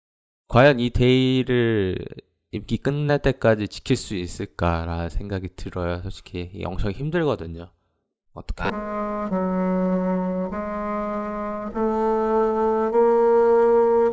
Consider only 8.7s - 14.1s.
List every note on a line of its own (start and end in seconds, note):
8.70 9.29 G#3
9.29 10.49 F#3
10.51 11.71 G#3
11.74 12.91 A3
12.91 14.11 A#3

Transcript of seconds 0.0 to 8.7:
과연 이 데이를 임기 끝날 때까지 지킬 수 있을까라는 생각이 들어요. 솔직히 엄청 힘들거든요. 어떻게 보면.